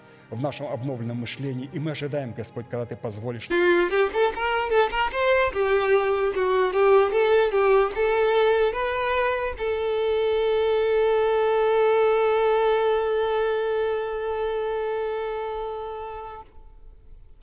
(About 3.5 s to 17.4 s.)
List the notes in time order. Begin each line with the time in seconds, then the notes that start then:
3.50 F4
3.89 G4
4.13 A4
4.35 A#4
4.70 A4
4.90 A#4
5.12 C5
5.52 G4
6.35 F#4
6.73 G4
7.11 A4
7.51 G4
7.95 A4
8.73 B4
9.58 A4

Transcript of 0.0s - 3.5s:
в нашем обновленном мышлении. И мы ожидаем, Господь, когда Ты позволишь